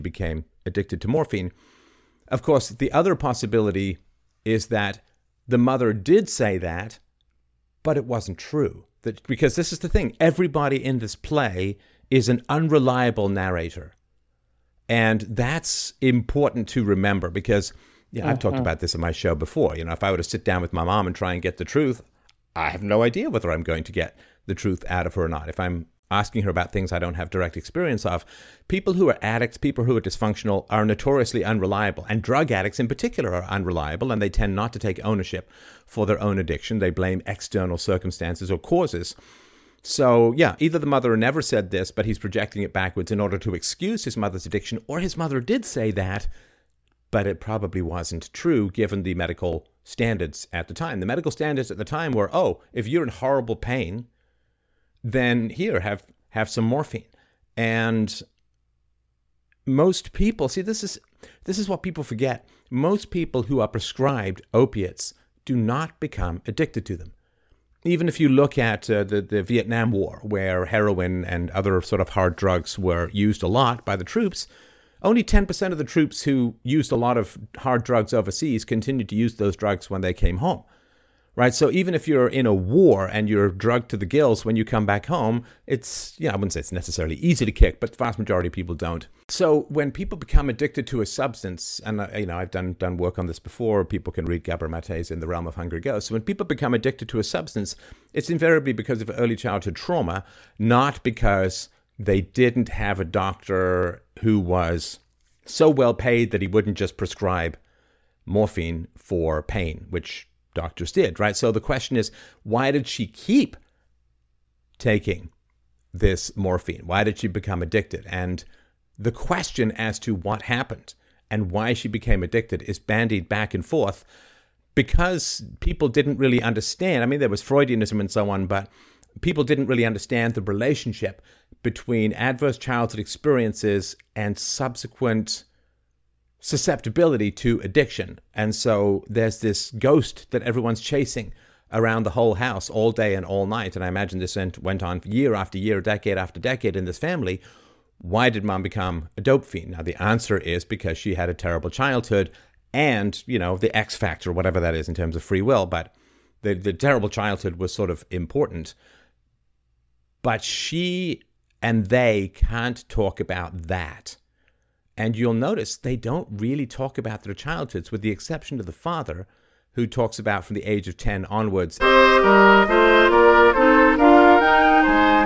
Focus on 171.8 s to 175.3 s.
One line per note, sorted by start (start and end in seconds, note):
171.80 172.23 C4
171.80 172.68 G4
171.80 172.20 C5
171.80 173.10 D#5
172.22 172.66 G3
172.22 172.66 A#4
172.67 173.08 A3
172.67 173.55 F4
172.67 173.11 C5
173.08 173.52 A#3
173.08 173.54 A#4
173.08 173.52 D5
173.52 173.97 C4
173.52 173.99 D#4
173.52 173.97 A4
173.52 173.96 C5
173.97 174.40 D4
173.97 174.41 F4
173.97 174.82 A#4
173.97 174.40 F5
174.40 174.83 D#4
174.40 175.26 D#4
174.40 174.84 G5
174.82 175.26 G#3
174.82 175.26 C5
174.82 175.26 G#5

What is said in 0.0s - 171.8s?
became addicted to morphine. Of course, the other possibility is that the mother did say that, but it wasn't true. That because this is the thing, everybody in this play is an unreliable narrator. And that's important to remember because yeah, I've talked mm-hmm. about this in my show before. You know, if I were to sit down with my mom and try and get the truth, I have no idea whether I'm going to get the truth out of her or not. If I'm asking her about things I don't have direct experience of. People who are addicts, people who are dysfunctional, are notoriously unreliable. And drug addicts in particular are unreliable, and they tend not to take ownership for their own addiction. They blame external circumstances or causes. So, yeah, either the mother never said this, but he's projecting it backwards in order to excuse his mother's addiction, or his mother did say that, but it probably wasn't true given the medical standards at the time. The medical standards at the time were, oh, if you're in horrible pain, then here have have some morphine. And most people see this is this is what people forget. Most people who are prescribed opiates do not become addicted to them. Even if you look at uh, the, the Vietnam War, where heroin and other sort of hard drugs were used a lot by the troops, only 10% of the troops who used a lot of hard drugs overseas continued to use those drugs when they came home right? So even if you're in a war and you're drugged to the gills when you come back home, it's, you know, I wouldn't say it's necessarily easy to kick, but the vast majority of people don't. So when people become addicted to a substance, and, uh, you know, I've done, done work on this before, people can read Gabor Mate's In the Realm of Hungry Ghosts. So when people become addicted to a substance, it's invariably because of early childhood trauma, not because they didn't have a doctor who was so well paid that he wouldn't just prescribe morphine for pain, which doctors did, right? So the question is, why did she keep taking this morphine? Why did she become addicted? And the question as to what happened and why she became addicted is bandied back and forth because people didn't really understand. I mean, there was Freudianism and so on, but people didn't really understand the relationship between adverse childhood experiences and subsequent susceptibility to addiction. And so there's this ghost that everyone's chasing around the whole house all day and all night. And I imagine this went on year after year, decade after decade in this family. Why did mom become a dope fiend? Now, the answer is because she had a terrible childhood and, you know, the X factor, whatever that is in terms of free will. But the, the terrible childhood was sort of important. But she and they can't talk about that and you'll notice they don't really talk about their childhoods, with the exception of the father, who talks about from the age of 10 onwards,